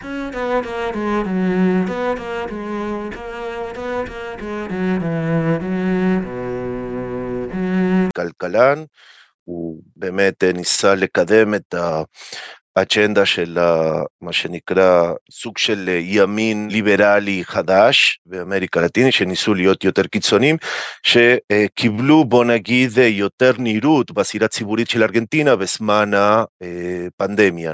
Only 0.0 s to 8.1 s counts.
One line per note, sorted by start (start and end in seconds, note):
0.02 0.33 C#4
0.33 0.64 B3
0.64 0.94 A#3
0.94 1.25 G#3
1.25 1.87 F#3
1.87 2.17 B3
2.17 2.48 A#3
2.49 3.11 G#3
3.14 3.75 A#3
3.75 4.06 B3
4.07 4.38 A#3
4.40 4.70 G#3
4.70 5.00 F#3
5.00 5.60 E3
5.60 6.23 F#3
6.23 7.48 B2
7.52 8.11 F#3